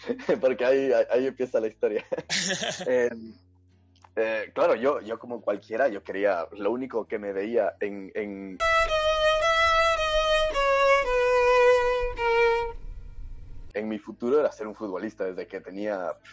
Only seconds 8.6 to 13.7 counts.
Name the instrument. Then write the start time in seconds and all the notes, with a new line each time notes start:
violin
8.60 E5
8.88 D#5
9.42 E5
9.96 D#5
10.53 C#5
11.04 B4
12.17 A#4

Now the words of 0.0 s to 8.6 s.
porque ahí, ahí empieza la historia. eh, claro, yo, yo como cualquiera, yo quería, lo único que me veía en, en,